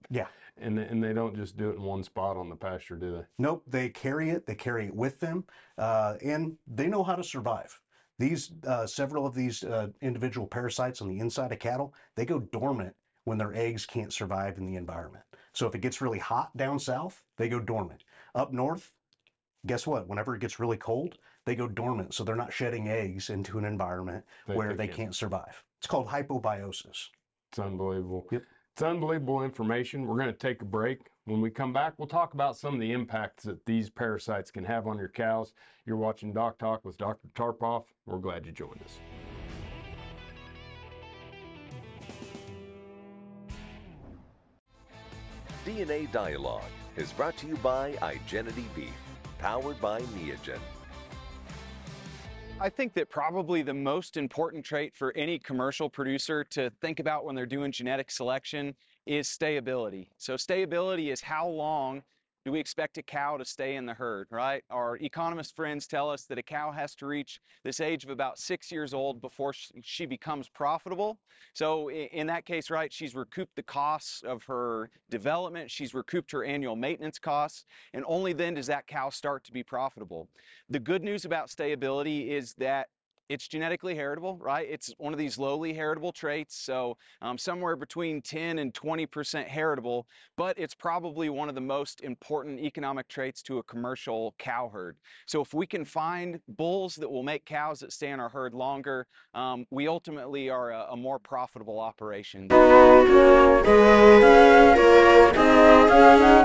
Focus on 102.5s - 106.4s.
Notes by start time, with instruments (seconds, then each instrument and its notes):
102.50 cello B3, horn D#4, viola F#4, flute B4
103.08 cello A#3, horn C#4, flute C#5
103.61 cello G#3, horn G#4, viola B4, flute D#5
104.20 cello C#4, flute F5
104.73 cello A#3, horn F4, viola A#4, flute C#5
105.33 cello C4, horn D#4, viola G#4, flute D#5
105.88 cello C#4, horn C#4, flute F5
106.17 horn D#4, flute F#5